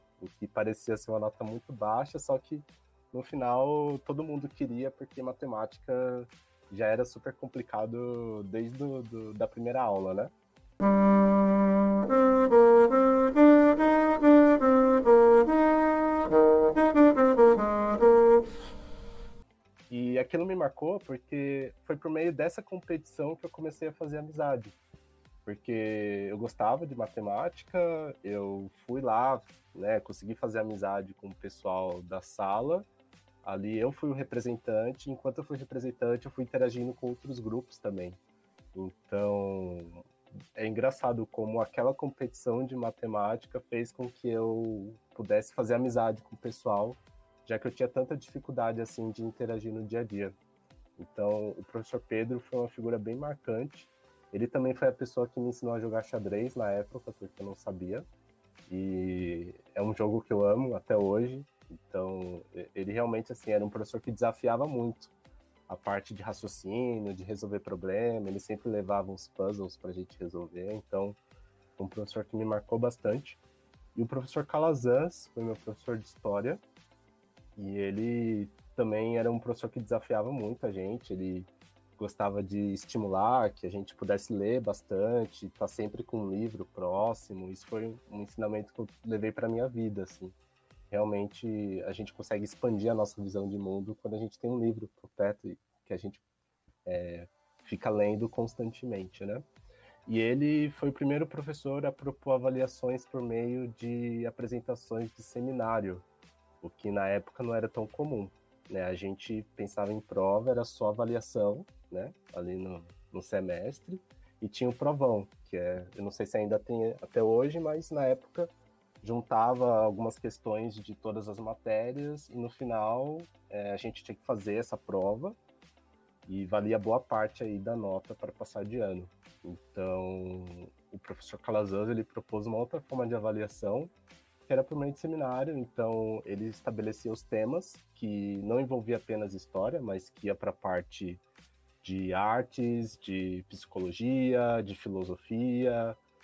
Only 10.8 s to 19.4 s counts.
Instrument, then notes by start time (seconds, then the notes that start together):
bassoon
10.80 G3
12.08 C4
12.49 A#3
12.89 C4
13.34 D4
13.77 D#4
14.21 D4
14.59 C4
15.04 A#3
15.45 D#4
16.29 D#3
16.75 D#4
16.93 D4
17.15 C4
17.36 A#3
17.56 G#3
17.99 A#3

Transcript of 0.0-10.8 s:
o que parecia ser uma nota muito baixa, só que no final todo mundo queria, porque matemática já era super complicado desde do, do, da primeira aula, né?